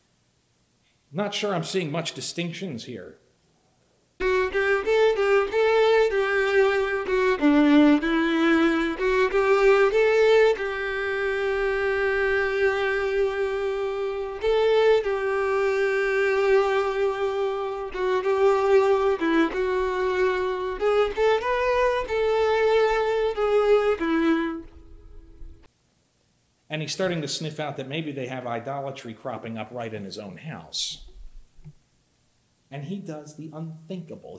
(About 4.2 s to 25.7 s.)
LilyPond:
\new Staff \with { instrumentName = "violin" } { \time 4/4 \tempo 4 = 94 fis'8 g'8 a'8 g'8 a'4 g'4~ | g'8 fis'8 d'4 e'4. fis'8 | g'4 a'4 g'2~ | g'1 |
a'4 g'2.~ | g'4. fis'8 g'4. e'8 | fis'2 gis'8 a'8 b'4 | a'2 gis'4 e'4 | }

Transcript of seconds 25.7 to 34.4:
And he's starting to sniff out that maybe they have idolatry cropping up right in his own house. And he does the unthinkable.